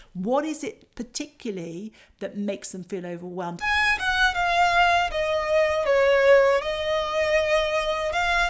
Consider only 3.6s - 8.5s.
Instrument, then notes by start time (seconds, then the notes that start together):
violin
3.60 G#5
3.99 F#5
4.34 F5
5.11 D#5
5.85 C#5
6.61 D#5
8.12 F5